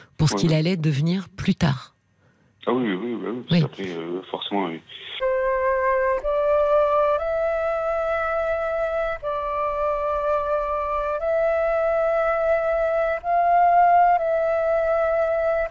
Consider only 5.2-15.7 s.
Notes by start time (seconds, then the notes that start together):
5.20 C5
6.22 D5
7.18 E5
9.21 D5
11.19 E5
13.22 F5
14.18 E5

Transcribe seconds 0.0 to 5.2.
pour ce Oui, qu'il oui. allait devenir plus tard. Ah oui, oui, oui, oui, parce Oui. qu'après, euh, forcément, il,